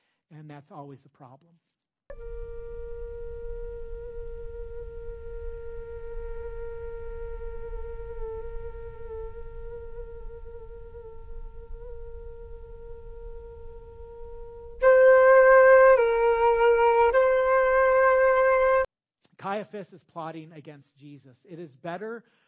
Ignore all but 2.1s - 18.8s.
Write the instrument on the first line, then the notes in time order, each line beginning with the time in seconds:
flute
2.10 A#4
14.81 C5
15.96 A#4
17.12 C5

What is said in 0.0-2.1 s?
And that's always a problem.